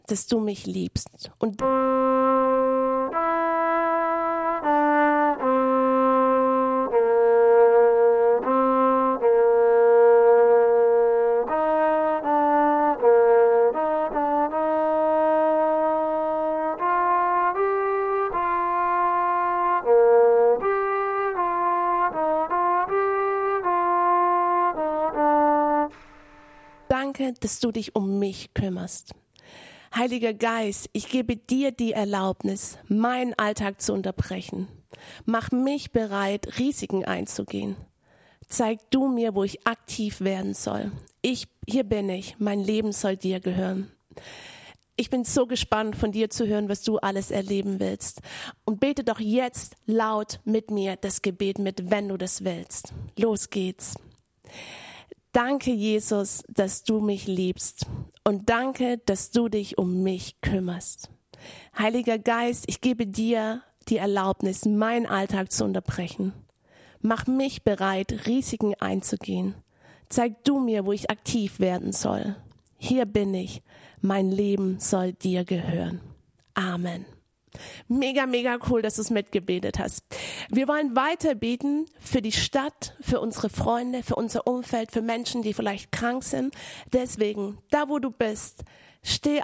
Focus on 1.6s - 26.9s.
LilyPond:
\new Staff \with { instrumentName = "trombone" } { \time 4/4 \tempo 4 = 79 c'2 e'2 | d'4 c'2 ais4~ | ais4 c'4 ais2~ | ais4 dis'4 d'4 ais4 |
dis'8 d'8 dis'2. | f'4 g'4 f'2 | ais4 g'4 f'4 dis'8 f'8 | g'4 f'4. dis'8 d'4 | }